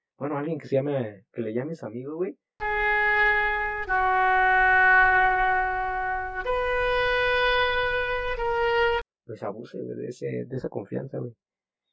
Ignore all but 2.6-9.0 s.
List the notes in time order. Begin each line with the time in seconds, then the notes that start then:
2.60 G#4
3.87 F#4
6.44 B4
8.37 A#4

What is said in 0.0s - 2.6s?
bueno, alguien que se llame, que le llames amigo, güey,